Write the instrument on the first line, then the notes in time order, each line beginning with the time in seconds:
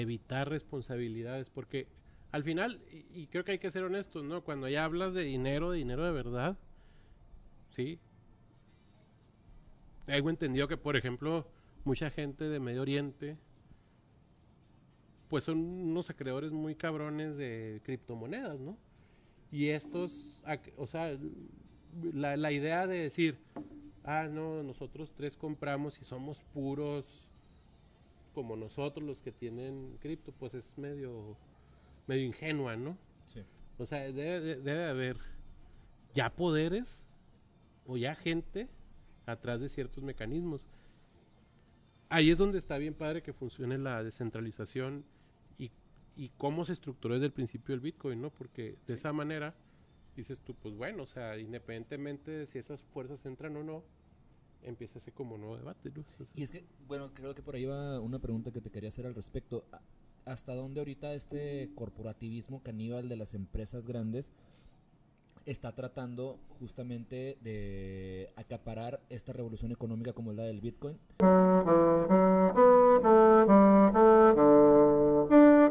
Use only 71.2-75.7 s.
bassoon
71.20 F#3
71.64 E3
72.08 F#3
72.54 B3
73.02 A3
73.46 G3
73.93 A3
74.34 D3
75.29 D4